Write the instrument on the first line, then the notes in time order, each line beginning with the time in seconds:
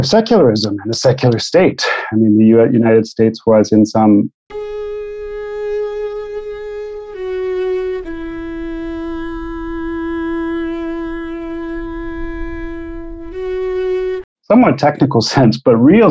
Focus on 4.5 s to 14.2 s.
viola
4.50 G#4
7.14 F#4
8.04 E4
13.32 F#4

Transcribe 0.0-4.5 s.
secularism and a secular state. I mean, the United States was, in some